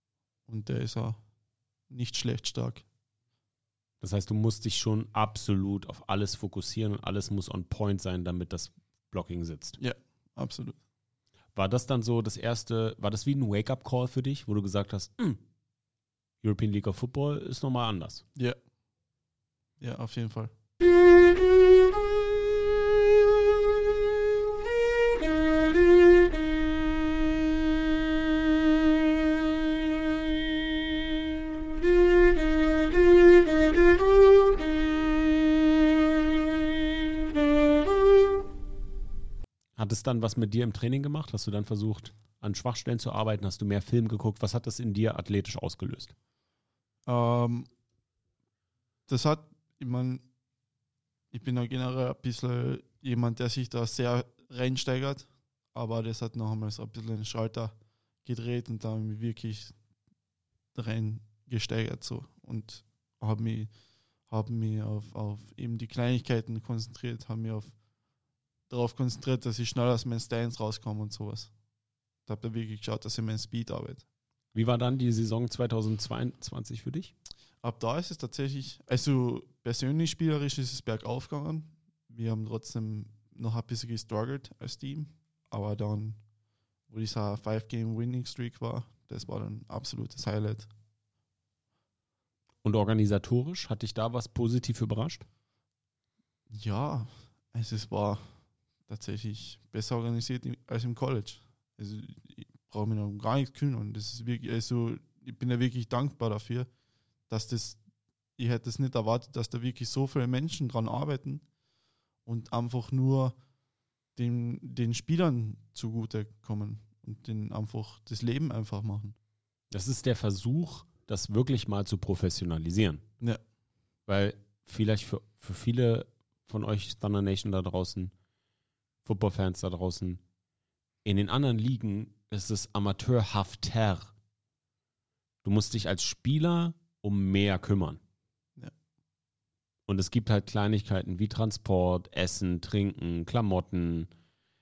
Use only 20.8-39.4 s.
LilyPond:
\new Staff \with { instrumentName = "viola" } { \time 4/4 \tempo 4 = 109 f'4 fis'4 gis'2~ | gis'2. ais'4 | dis'4 f'4 dis'2~ | dis'1~ |
dis'1 | f'4 dis'4 f'4 dis'8 f'8 | g'4 dis'2.~ | dis'2 d'4 g'4 | }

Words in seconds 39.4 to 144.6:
Hat es dann was mit dir im Training gemacht? Hast du dann versucht, an Schwachstellen zu arbeiten? Hast du mehr Film geguckt? Was hat das in dir athletisch ausgelöst? Ähm, das hat, ich mein, ich bin ja generell ein bisschen jemand, der sich da sehr reinsteigert, aber das hat noch einmal so ein bisschen den Schalter gedreht und da habe ich mich wirklich rein gesteigert so und habe mich, hab mich auf, auf eben die Kleinigkeiten konzentriert, habe mich auf darauf konzentriert, dass ich schnell aus meinen Stance rauskomme und sowas. Da habe ich wirklich geschaut, dass ich meinen Speed arbeite. Wie war dann die Saison 2022 für dich? Ab da ist es tatsächlich, also persönlich spielerisch ist es bergauf gegangen. Wir haben trotzdem noch ein bisschen gestruggelt als Team, aber dann, wo dieser Five-Game-Winning-Streak war, das war dann absolutes Highlight. Und organisatorisch, hat dich da was positiv überrascht? Ja, also es war tatsächlich besser organisiert als im College. Also ich brauche mir noch gar nichts kümmern. Das ist wirklich, also ich bin ja wirklich dankbar dafür, dass das, ich hätte es nicht erwartet, dass da wirklich so viele Menschen dran arbeiten und einfach nur den, den Spielern zugutekommen und den einfach das Leben einfach machen. Das ist der Versuch, das wirklich mal zu professionalisieren. Ja. Weil vielleicht für, für viele von euch Thunder Nation da draußen, Footballfans da draußen, in den anderen Ligen ist es amateurhafter. Du musst dich als Spieler um mehr kümmern. Ja. Und es gibt halt Kleinigkeiten wie Transport, Essen, Trinken, Klamotten,